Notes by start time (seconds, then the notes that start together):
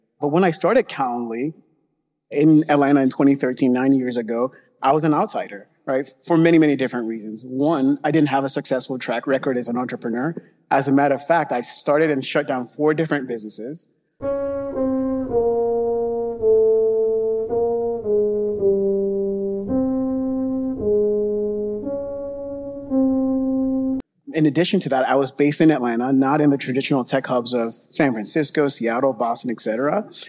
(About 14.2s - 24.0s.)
14.21 C#4
14.75 C4
15.30 A#3
16.39 A3
17.49 A#3
18.02 G#3
18.58 G3
19.67 C4
20.80 G#3
21.82 C#4
22.90 C4